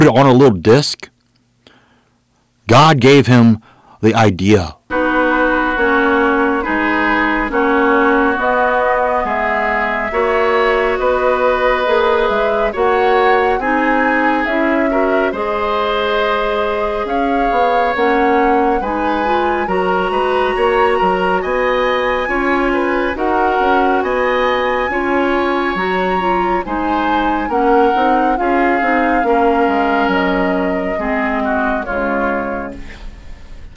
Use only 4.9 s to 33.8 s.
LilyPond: <<
  \new Staff \with { instrumentName = "flute" } { \time 4/4 \tempo 4 = 69 b'4 cis''4 b'4 cis''4 | dis''4 e''2 dis''4~ | dis''8 e''8 fis''4 gis''4 e''4 | dis''2 f''4 fis''4 |
gis''4 ais''2 gis''4~ | gis''4 fis''4 gis''2 | ais''4 gis''4 fis''4 f''4~ | f''4 dis''2 cis''4 | }
  \new Staff \with { instrumentName = "oboe" } { \time 4/4 fis'2 gis'4 fis'4~ | fis'4 gis'4 cis''4 b'4~ | b'4 cis''4 gis'4. ais'8 | c''2 cis''2 |
b'4 ais'8 b'8 cis''8 ais'8 dis''4 | cis''8 b'8 ais'4 dis''4 cis''4~ | cis''4 c''4 ais'4 gis'4 | ais'2 gis'8 fis'8 f'4 | }
  \new Staff \with { instrumentName = "clarinet" } { \time 4/4 dis'4 cis'4 dis'4 cis'4 | b2 fis'2 | gis'4 fis'4 dis'4 e'8 fis'8 | gis'2. cis'4 |
dis'8 f'8 fis'2. | f'4 fis'2 f'4 | fis'8 f'8 dis'4 cis'8 dis'8 f'8 dis'8 | cis'2 c'4 gis4 | }
  \new Staff \with { instrumentName = "bassoon" } { \time 4/4 b4 ais4 gis4 ais4 | b4 gis4 ais4 b4 | ais8 gis8 ais4 c'4 cis'4 | gis2 cis'8 b8 ais4 |
gis4 fis8 gis8 ais8 fis8 b4 | cis'4 dis'8 cis'8 b4 cis'4 | fis4 gis4 ais8 c'8 cis'8 c'8 | ais8 gis8 fis4 gis4 cis4 | }
>>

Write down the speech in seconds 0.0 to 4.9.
it on a little disc, God gave him the idea